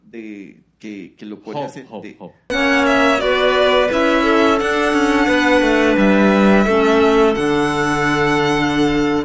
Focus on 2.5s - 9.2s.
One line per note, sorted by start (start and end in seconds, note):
2.50 3.20 A#3
2.50 3.18 C#4
2.50 3.23 C#5
2.50 2.85 F#5
2.85 3.20 E5
3.18 3.89 B3
3.18 3.87 F#4
3.18 4.23 B4
3.18 3.89 D5
3.90 4.60 C#4
3.90 4.57 E4
3.90 4.58 E5
4.23 5.26 A4
4.57 6.64 D4
4.57 4.92 D4
4.57 5.96 F#5
4.92 5.27 C#4
5.26 5.61 B3
5.26 6.64 B4
5.61 5.96 A3
5.97 6.66 G3
5.97 7.34 E5
6.64 7.35 A3
6.64 7.35 C#4
6.64 9.23 A4
7.34 9.24 D3
7.34 9.24 D4
7.34 9.24 F#5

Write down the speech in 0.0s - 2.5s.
De que, que lo pone Job, hacer- Job, de- Job.